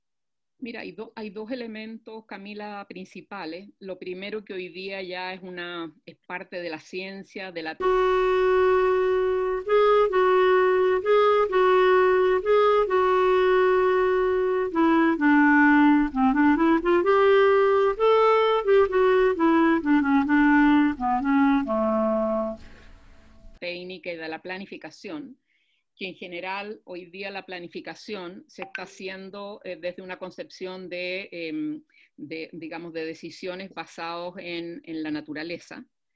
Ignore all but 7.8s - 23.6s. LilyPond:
\new Staff \with { instrumentName = "clarinet" } { \time 4/4 \tempo 4 = 130 fis'1 | gis'4 fis'2 gis'4 | fis'2 gis'4 fis'4~ | fis'2. e'4 |
d'2 c'8 d'8 e'8 f'8 | g'2 a'4. g'8 | fis'4 e'4 d'8 cis'8 d'4~ | d'8 b8 cis'4 a2 | }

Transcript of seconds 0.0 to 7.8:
Mira, hay, dos elementos, Camila, principales. Lo primero que hoy día ya es, una, es parte de la ciencia, de la